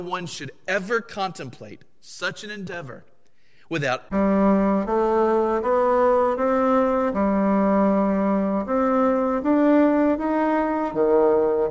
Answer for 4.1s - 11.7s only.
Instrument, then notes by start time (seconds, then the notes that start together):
bassoon
4.11 G3
4.86 A3
5.62 B3
6.36 C4
7.13 G3
8.66 C4
9.42 D4
10.18 D#4
10.93 D#3